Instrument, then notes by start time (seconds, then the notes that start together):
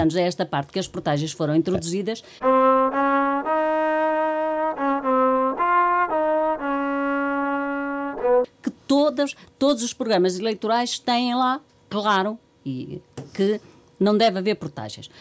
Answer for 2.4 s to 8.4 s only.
trombone
2.41 C4
2.92 C#4
3.44 D#4
4.77 C#4
5.02 C4
5.58 F4
6.09 D#4
6.59 C#4
8.21 B3